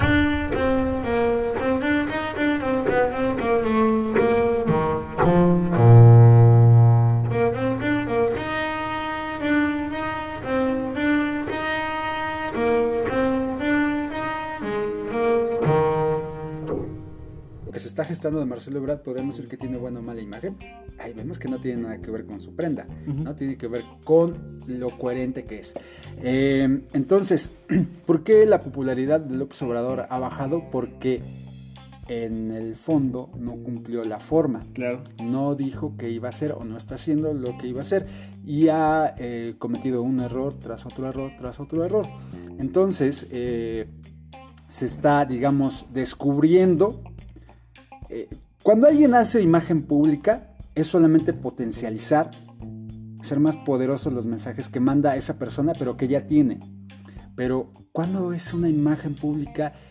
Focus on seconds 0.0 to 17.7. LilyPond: \new Staff \with { instrumentName = "double bass" } { \time 4/4 \tempo 4 = 115 d'4 c'4 ais4 c'8 d'8 | dis'8 d'8 c'8 b8 c'8 ais8 a4 | ais4 dis4 f4 ais,4~ | ais,2 ais8 c'8 d'8 ais8 |
dis'2 d'4 dis'4 | c'4 d'4 dis'2 | ais4 c'4 d'4 dis'4 | gis4 ais4 dis2 | }